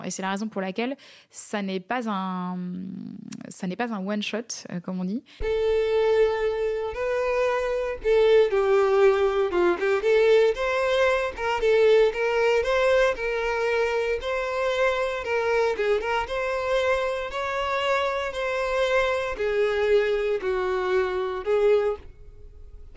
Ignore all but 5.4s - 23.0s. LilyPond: \new Staff \with { instrumentName = "violin" } { \time 4/4 \tempo 4 = 116 a'2. b'4~ | b'4 a'4 g'2 | f'8 g'8 a'4 c''4. ais'8 | a'4 ais'4 c''4 ais'4~ |
ais'4 c''2 ais'4 | gis'8 ais'8 c''2 cis''4~ | cis''4 c''2 gis'4~ | gis'4 fis'2 gis'4 | }